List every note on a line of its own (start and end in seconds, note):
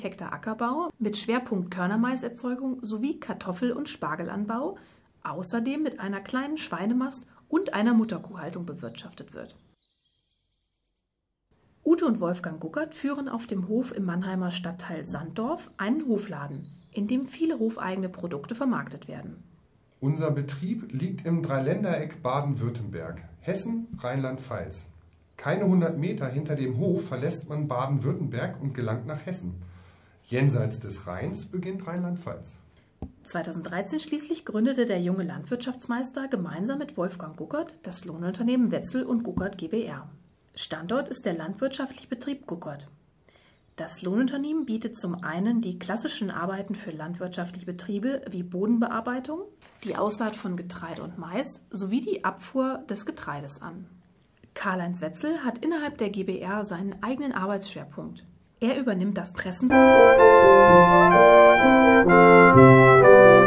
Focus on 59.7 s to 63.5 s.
59.70 59.94 C4
59.70 60.17 E4
59.70 60.90 C5
59.70 60.18 G5
59.95 60.18 A#3
60.17 60.41 A3
60.17 61.58 F4
60.17 61.10 A5
60.42 60.66 G3
60.68 61.13 F3
60.90 61.00 D5
61.00 61.12 E5
61.10 61.61 A#3
61.10 61.60 D5
61.10 62.05 G5
61.58 62.03 C4
61.58 62.05 E4
61.58 61.83 C5
61.83 62.06 A#4
62.03 62.51 F3
62.03 62.98 C4
62.03 62.52 A4
62.03 62.55 F5
62.52 63.01 C3
62.52 63.23 G4
62.52 63.03 E5
62.98 63.46 G3
62.98 63.46 B3
62.98 63.46 D5
63.24 63.46 F4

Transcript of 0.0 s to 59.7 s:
Hektar Ackerbau mit Schwerpunkt Körnermaiserzeugung sowie Kartoffel- und Spargelanbau, außerdem mit einer kleinen Schweinemast und einer Mutterkuhhaltung bewirtschaftet wird. Ute und Wolfgang Guckert führen auf dem Hof im Mannheimer Stadtteil Sanddorf einen Hofladen, in dem viele hofeigene Produkte vermarktet werden. Unser Betrieb liegt im Dreiländereck Baden-Württemberg, Hessen, Rheinland-Pfalz. Keine 100 Meter hinter dem Hof verlässt man Baden-Württemberg und gelangt nach Hessen. Jenseits des Rheins beginnt Rheinland-Pfalz. 2013 schließlich gründete der junge Landwirtschaftsmeister gemeinsam mit Wolfgang Guckert das Lohnunternehmen Wetzel und Guckert GbR. Standort ist der landwirtschaftliche Betrieb Guckert. Das Lohnunternehmen bietet zum einen die klassischen Arbeiten für landwirtschaftliche Betriebe wie Bodenbearbeitung, die Aussaat von Getreide und Mais sowie die Abfuhr des Getreides an. Karl-Heinz Wetzel hat innerhalb der GBR seinen eigenen Arbeitsschwerpunkt. Er übernimmt das Pressen